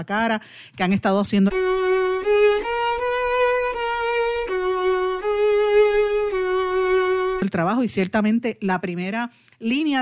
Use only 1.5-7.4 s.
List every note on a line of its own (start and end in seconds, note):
1.51 2.23 F#4
2.23 2.60 G#4
2.63 2.98 A#4
2.98 3.73 B4
3.73 4.47 A#4
4.48 5.21 F#4
5.21 6.31 G#4
6.31 7.42 F#4